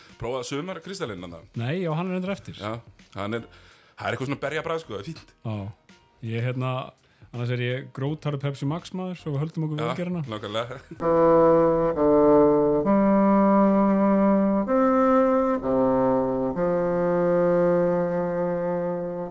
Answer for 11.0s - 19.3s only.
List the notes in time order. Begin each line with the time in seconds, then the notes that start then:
11.00 E3
11.94 D3
12.84 G3
14.65 C4
15.61 C3
16.55 F3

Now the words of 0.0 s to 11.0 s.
prófaði sumar kristallinn hann Nei, já, hann er reynda eftir. Já, hann er, það er eitthvað svona berjabræð sko, það er fínt. Já, ég hérna annars er ég grótarðu Pepsi Max maður svo við höldum okkur nákvæmlega.